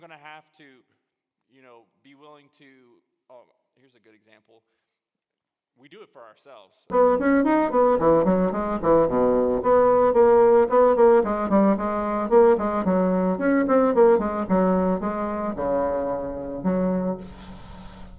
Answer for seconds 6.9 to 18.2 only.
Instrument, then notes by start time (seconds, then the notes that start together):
bassoon
6.90 B3
7.19 C#4
7.44 D#4
7.71 B3
7.98 E3
8.24 F#3
8.51 G#3
8.82 E3
9.07 B2
9.62 B3
10.13 A#3
10.69 B3
10.95 A#3
11.23 G#3
11.49 G3
11.77 G#3
12.29 A#3
12.58 G#3
12.84 F#3
13.38 C#4
13.67 C4
13.94 A#3
14.18 G#3
14.49 F#3
15.00 G#3
15.55 C#3
16.63 F#3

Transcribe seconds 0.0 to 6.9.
going to have to, you know, be willing to, oh, here's a good example. We do it for ourselves.